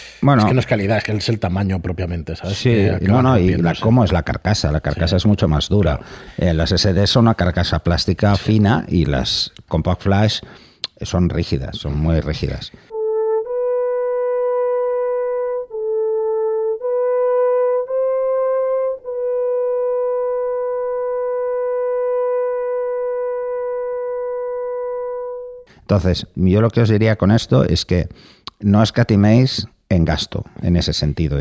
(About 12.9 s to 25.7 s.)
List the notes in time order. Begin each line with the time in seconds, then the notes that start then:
12.90 A4
13.45 B4
15.70 A4
16.80 B4
17.86 C5
19.04 B4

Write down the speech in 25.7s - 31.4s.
Entonces, yo lo que os diría con esto es que no escatiméis en gasto en ese sentido.